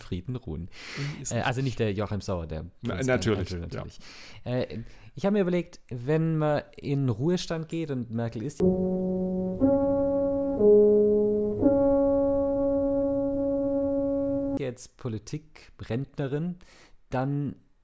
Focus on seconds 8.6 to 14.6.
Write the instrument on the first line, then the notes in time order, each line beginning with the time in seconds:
tuba
8.60 F#3
9.60 C#4
10.57 G#3
11.61 C#4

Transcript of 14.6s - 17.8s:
jetzt Politikrentnerin, dann